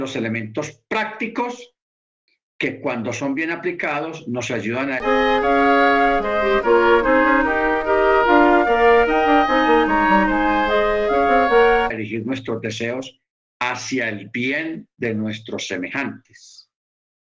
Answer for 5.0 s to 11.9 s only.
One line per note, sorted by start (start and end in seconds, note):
5.00 5.41 C4
5.00 6.41 G#4
5.00 5.41 D#5
5.00 5.42 G#5
5.41 6.19 C#4
5.41 6.22 C#5
5.41 6.22 F5
6.19 6.59 G#3
6.19 6.62 C5
6.19 6.62 D#5
6.41 6.62 G4
6.62 7.05 A#3
6.62 7.01 F4
6.62 7.03 A#4
6.62 7.02 C#5
7.01 7.24 C4
7.01 7.82 D#4
7.01 7.44 G#4
7.01 7.42 C5
7.24 7.44 C#4
7.42 8.25 D#4
7.42 7.84 G4
7.42 7.83 A#4
7.84 8.24 G4
7.84 8.65 A#4
7.84 8.25 D#5
8.24 8.67 D4
8.24 8.65 F4
8.24 9.07 F5
8.65 9.06 A#3
8.65 9.46 A#4
8.65 9.06 D5
9.06 9.25 D#4
9.06 9.87 D#5
9.06 9.46 G5
9.25 9.45 D4
9.46 9.66 C4
9.46 10.66 D#4
9.46 9.87 G#5
9.66 9.86 A#3
9.86 10.07 G#3
9.86 10.26 C#5
9.86 10.28 A#5
10.08 10.28 G3
10.26 11.09 G#3
10.26 11.07 C5
10.26 10.69 G#5
10.66 11.47 G#4
10.66 11.08 D#5
11.08 11.28 C#4
11.08 11.90 C#5
11.08 11.48 F5
11.28 11.48 C4
11.48 11.89 A#3
11.48 11.89 A#4
11.48 11.89 F#5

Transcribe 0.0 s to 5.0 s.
los elementos prácticos que cuando son bien aplicados nos ayudan a